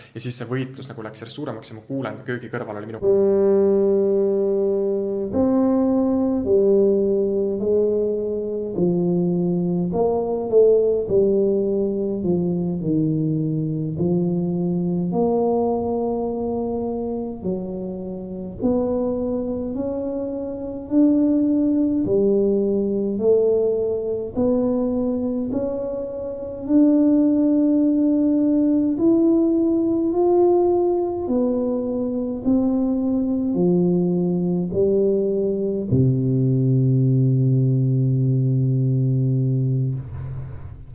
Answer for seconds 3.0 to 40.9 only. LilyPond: \new Staff \with { instrumentName = "tuba" } { \time 4/4 \tempo 4 = 52 g2 c'4 g4 | gis4 f4 ais8 a8 g4 | f8 dis4 f4 ais4.~ | ais8 fis4 b4 cis'4 d'8~ |
d'8 g4 a4 b4 cis'8~ | cis'8 d'2 e'4 f'8~ | f'8 b4 c'4 f4 g8~ | g8 c2.~ c8 | }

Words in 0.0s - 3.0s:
ja siis see võitlus nagu läks järjest suuremaks ja ma kuulen, köögi kõrval oli minu